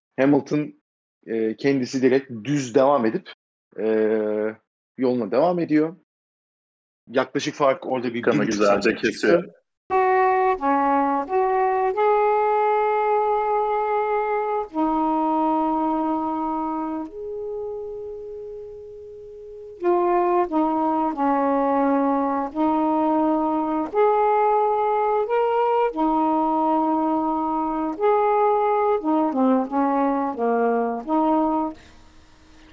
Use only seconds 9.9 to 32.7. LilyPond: \new Staff \with { instrumentName = "saxophone" } { \time 4/4 \tempo 4 = 88 fis'4 cis'4 fis'4 gis'4~ | gis'2. dis'4~ | dis'2~ dis'8 gis'4.~ | gis'2~ gis'8 f'4 dis'8~ |
dis'8 cis'2 dis'4.~ | dis'8 gis'2 ais'4 dis'8~ | dis'2~ dis'8 gis'4. | dis'8 c'8 cis'4 ais4 dis'4 | }